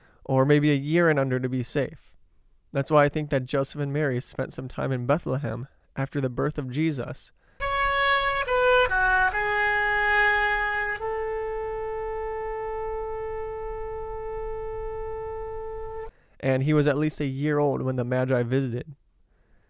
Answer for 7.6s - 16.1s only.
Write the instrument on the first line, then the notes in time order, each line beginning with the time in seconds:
oboe
7.60 C#5
8.46 B4
8.89 F#4
9.32 G#4
10.99 A4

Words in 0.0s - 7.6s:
or maybe a year and under to be safe. That's why I think that Joseph and Mary spent some time in Bethlehem after the birth of Jesus,